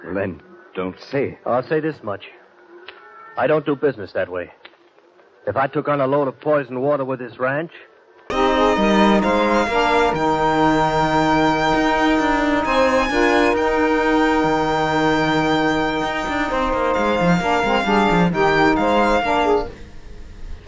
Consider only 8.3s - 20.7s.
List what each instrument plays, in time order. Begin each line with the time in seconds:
8.30 cello C4, saxophone D#4 G4, violin D#5
8.55 saxophone G#4
8.76 cello G3, saxophone A#4
9.22 cello G#3, saxophone C5, violin F5
9.66 cello A#3, saxophone D4 A#4
10.13 cello D#3, saxophone D#4, violin G5
11.74 cello D#4
12.19 cello D4
12.64 cello C4, saxophone C5, violin G#5
13.10 cello D4, saxophone F4 A#4
13.53 cello D#4, saxophone D#4, violin G5
14.43 cello D#3
16.03 cello D#4
16.28 cello D4
16.49 cello C4, saxophone C5
16.73 cello A#3
16.93 cello G#3, violin F5
17.20 cello F3
17.38 cello A#3, saxophone D4 A#4
17.63 cello G#3, saxophone C4
17.83 cello G3, saxophone D4 G#4
18.10 cello F3
18.30 cello D#3, saxophone D#4 G4, violin G5
18.76 cello G#3, saxophone C5, violin F5
19.20 cello A#3, saxophone D4 A#4
19.43 saxophone G#4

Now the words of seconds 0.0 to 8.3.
Well, then, don't say it. I'll say this much. I don't do business that way. If I took on a load of poisoned water with this ranch,